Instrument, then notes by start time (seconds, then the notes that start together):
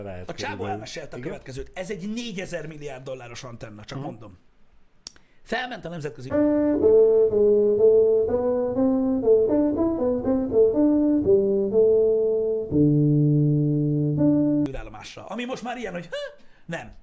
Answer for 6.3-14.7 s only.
tuba
6.30 D4
6.81 A3
7.30 G#3
7.78 A3
8.27 B3
8.75 C4
9.22 A3
9.49 D4
9.76 E4
9.98 B3
10.24 C4
10.52 A3
10.73 D4
11.24 G3
11.71 A3
12.71 D3
14.17 D4